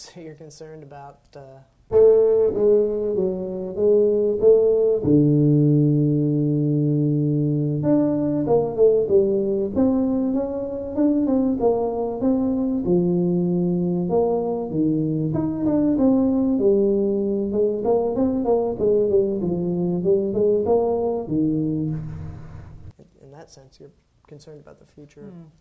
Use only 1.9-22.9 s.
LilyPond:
\new Staff \with { instrumentName = "tuba" } { \time 4/4 \tempo 4 = 96 a4 gis4 fis4 gis4 | a4 d2.~ | d4. d'4 ais8 a8 g8~ | g8 c'4 cis'4 d'8 c'8 ais8~ |
ais8 c'4 f2 ais8~ | ais8 dis4 dis'8 d'8 c'4 g8~ | g4 gis8 ais8 c'8 ais8 gis8 g8 | f4 g8 gis8 ais4 dis4 | }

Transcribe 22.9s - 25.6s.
in, that sense, you're concerned about the future mm.